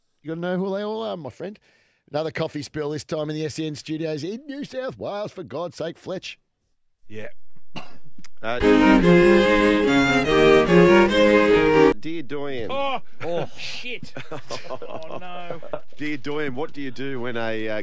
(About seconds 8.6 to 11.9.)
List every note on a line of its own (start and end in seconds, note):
8.60 8.82 G#3
8.60 9.02 C4
8.60 9.01 D#4
8.60 8.80 G#4
8.80 9.00 G3
8.80 9.00 A#4
9.00 9.21 F3
9.00 9.44 F4
9.00 10.26 G#4
9.00 9.86 C5
9.24 9.44 G3
9.44 9.87 G#3
9.44 9.83 D#4
9.83 10.23 C#3
9.83 10.04 C#4
9.83 10.24 F5
10.07 10.26 C4
10.23 10.65 D#3
10.23 10.68 A#3
10.23 10.67 G4
10.23 10.66 D#5
10.66 10.88 F3
10.66 11.09 F4
10.66 10.88 G#4
10.66 11.08 C#5
10.88 11.08 G3
10.88 11.08 A#4
11.08 11.50 G#3
11.08 11.71 D#4
11.08 11.29 C5
11.08 11.50 C5
11.30 11.72 G#4
11.53 11.92 D#3
11.53 11.92 A#4
11.73 11.92 C#4
11.73 11.92 G4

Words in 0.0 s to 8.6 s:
You got to know who they all are, my friend. Another coffee spill this time in the SEN studios in New South Wales. For God's sake, Fletch. Yeah. Uh,